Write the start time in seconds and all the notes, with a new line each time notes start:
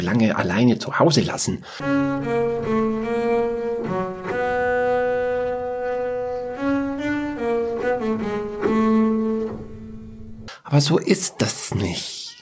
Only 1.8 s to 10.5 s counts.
1.80 C#4
2.22 A#3
2.65 A3
3.03 A#3
3.87 F#3
4.30 B3
6.57 C#4
6.98 D4
7.37 A#3
7.81 B3
8.00 A3
8.21 G#3
8.65 A3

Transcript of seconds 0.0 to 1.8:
lange alleine zu Hause lassen.